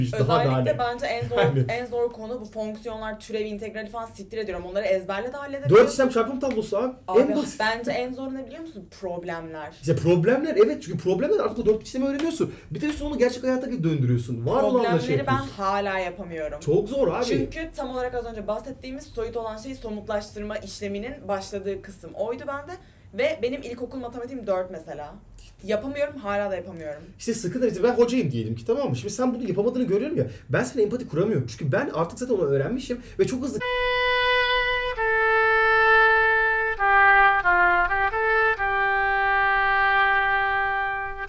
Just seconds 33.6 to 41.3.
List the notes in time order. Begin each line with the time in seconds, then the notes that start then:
33.60 B4
34.96 A4
36.78 G4
37.43 F4
37.88 G4
38.11 A4
38.57 G4